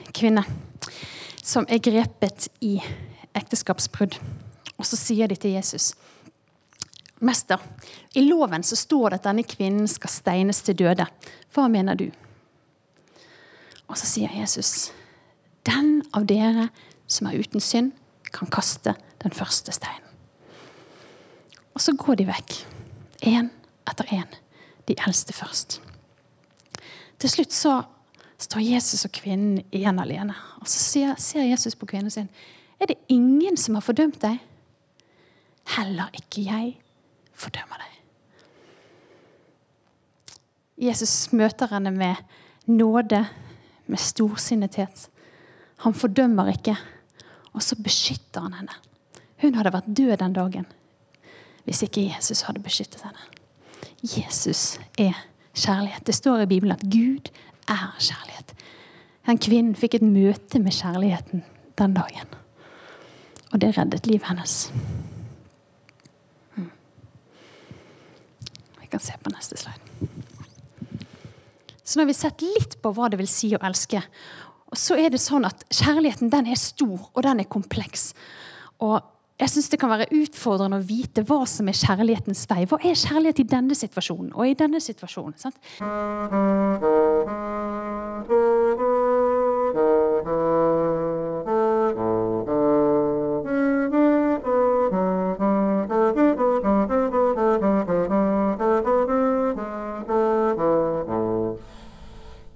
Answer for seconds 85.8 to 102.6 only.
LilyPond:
\new Staff \with { instrumentName = "bassoon" } { \time 4/4 \tempo 4 = 122 gis4 g4 dis4 gis4~ | gis4 ais4 b2 | dis4 e2~ e8 a8~ | a8 a,4 d2 cis'8~ |
cis'8 d'4 b4 fis4 g8~ | g8 a8 d'8 b8 g8 c'8 b8 a8 | g8 f8 g4 a8 b8 c'4 | gis4 a4 e4 a,4 | }